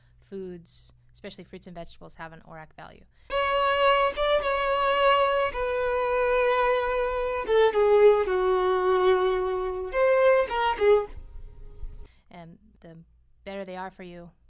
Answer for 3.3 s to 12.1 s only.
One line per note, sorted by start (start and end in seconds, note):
3.30 4.13 C#5
4.16 4.42 D5
4.42 5.52 C#5
5.52 7.45 B4
7.46 7.73 A4
7.73 8.26 G#4
8.26 9.92 F#4
9.92 10.47 C5
10.49 10.76 A#4
10.79 11.06 G#4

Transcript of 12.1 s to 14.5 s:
And the better they are for you,